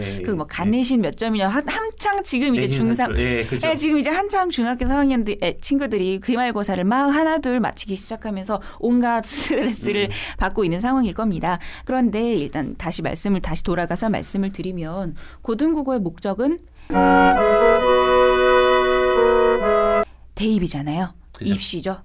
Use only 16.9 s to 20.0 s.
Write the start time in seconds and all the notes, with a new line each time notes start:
16.90 F#3 C#4 A#4 F#5
17.34 G#3 G#4 B4 E5
17.59 A#3
17.78 B3 F#4 D#5
19.14 A#3
19.59 G#3 G#4 E5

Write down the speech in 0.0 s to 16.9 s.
예, 예, 그뭐 예. 간내신 몇 점이냐 한, 한창 지금 이제 내신 중3 한 줄, 예, 그죠. 네, 지금 이제 한창 중학교 3학년 들 친구들이 기말고사를 막 하나 둘 마치기 시작하면서 온갖 스트레스를 음. 받고 있는 상황일 겁니다. 그런데 일단 다시 말씀을 다시 돌아가서 말씀을 드리면 고등국어의 목적은